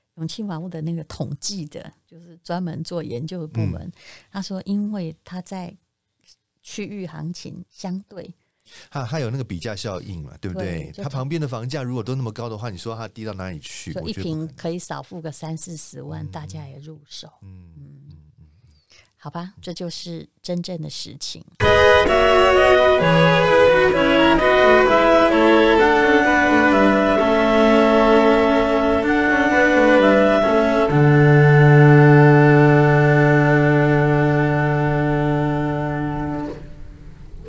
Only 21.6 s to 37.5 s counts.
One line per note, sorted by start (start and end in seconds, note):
21.60 22.08 G#3
21.60 22.05 G#4
21.60 22.06 B4
21.60 22.07 D#5
22.07 22.54 A#3
22.07 22.98 F#4
22.07 22.77 C#5
22.07 22.54 E5
22.54 23.00 B3
22.54 23.00 D#5
22.77 24.16 B4
22.98 23.46 E3
22.98 23.68 G#4
22.98 23.44 C#5
23.44 23.71 E4
23.44 23.91 B4
23.69 23.94 D#4
23.69 23.92 F#4
23.92 24.38 C#4
23.92 24.39 E4
23.92 24.36 C#5
24.16 24.39 A#4
24.36 24.62 B3
24.36 24.85 F#4
24.36 25.31 B4
24.36 24.83 D#5
24.62 24.85 A3
24.85 25.31 G#3
24.85 25.78 E4
24.85 25.30 E5
25.30 25.78 A3
25.30 26.24 A4
25.30 25.77 C#5
25.79 26.02 D4
25.79 27.19 D4
25.79 26.71 F#5
26.02 26.24 C#4
26.24 26.47 B3
26.24 27.17 B4
26.49 26.69 A3
26.69 27.16 G3
26.69 29.04 E5
27.18 29.03 A3
27.18 29.02 C#4
27.18 29.50 A4
29.02 30.42 D4
29.02 29.26 D4
29.02 30.00 F#5
29.28 29.51 C#4
29.50 29.75 B3
29.50 30.41 B4
29.75 29.96 A3
29.96 30.43 G3
29.96 30.89 E5
30.41 30.89 A3
30.41 30.89 C#4
30.41 36.45 A4
30.89 36.47 D3
30.89 36.48 D4
30.89 36.47 F#5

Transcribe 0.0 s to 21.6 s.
永庆房屋的那个统计的，就是专门做研究的部门。嗯、他说，因为他在区域行情相对它它有那个比价效应嘛，对不对？对，它旁边的房价如果都那么高的话，你说它低到哪里去？就一平可以少付个三四十万，嗯、大家也入手。嗯嗯嗯嗯，好吧，这就是真正的实情。